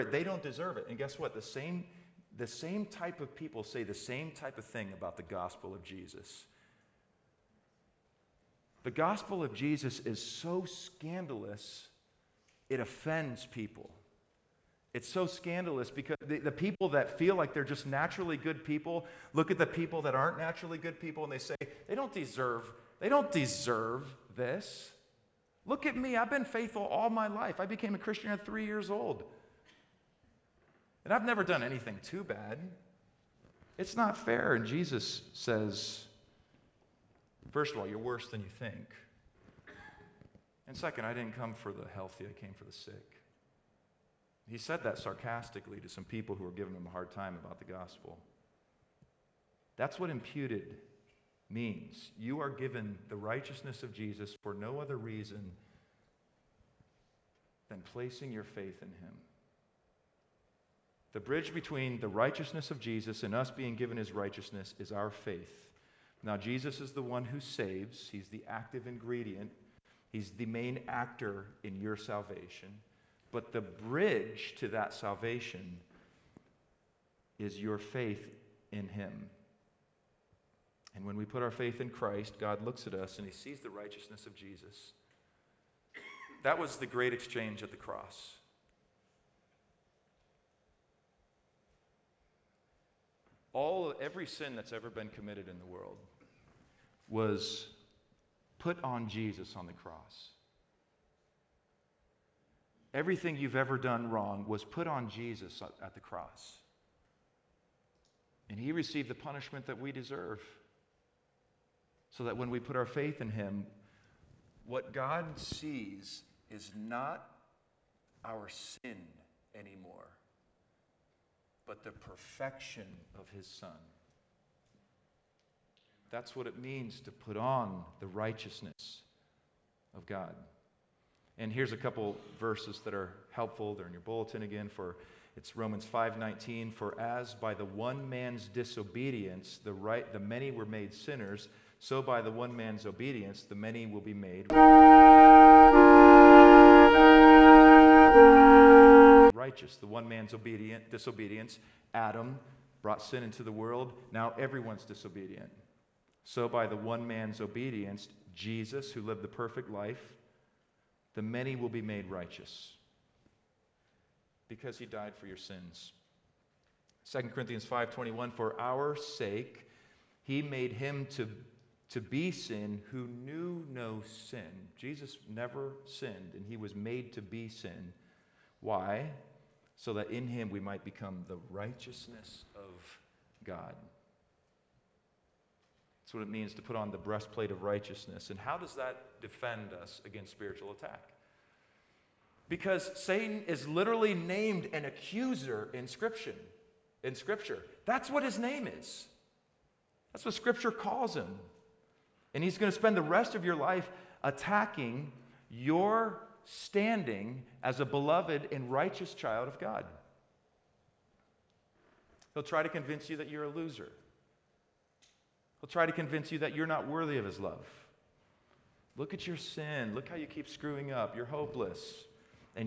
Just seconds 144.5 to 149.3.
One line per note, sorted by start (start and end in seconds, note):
144.50 145.70 D#4
144.50 149.30 A#4
144.50 145.70 G5
145.70 146.90 D4
145.70 146.89 F4
145.70 146.90 G#5
146.89 148.09 D#4
146.89 148.11 D#4
146.89 149.30 G5
148.12 149.30 A#3
148.12 149.30 C#4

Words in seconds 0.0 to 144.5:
it. They don't deserve it. And guess what? The same, the same type of people say the same type of thing about the gospel of Jesus. The gospel of Jesus is so scandalous, it offends people. It's so scandalous because the, the, people that feel like they're just naturally good people look at the people that aren't naturally good people and they say, they don't deserve, they don't deserve this. Look at me. I've been faithful all my life. I became a Christian at three years old. And I've never done anything too bad. It's not fair. And Jesus says, first of all, you're worse than you think. And second, I didn't come for the healthy, I came for the sick. He said that sarcastically to some people who were giving him a hard time about the gospel. That's what imputed means. You are given the righteousness of Jesus for no other reason than placing your faith in him. The bridge between the righteousness of Jesus and us being given his righteousness is our faith. Now, Jesus is the one who saves, he's the active ingredient, he's the main actor in your salvation. But the bridge to that salvation is your faith in Him. And when we put our faith in Christ, God looks at us and He sees the righteousness of Jesus. That was the great exchange at the cross. All, every sin that's ever been committed in the world was put on Jesus on the cross. Everything you've ever done wrong was put on Jesus at the cross. And he received the punishment that we deserve. So that when we put our faith in him, what God sees is not our sin anymore, but the perfection of his Son. That's what it means to put on the righteousness of God. And here's a couple verses that are helpful. They're in your bulletin again for it's Romans 5:19 for as by the one man's disobedience the right the many were made sinners so by the one man's obedience the many will be made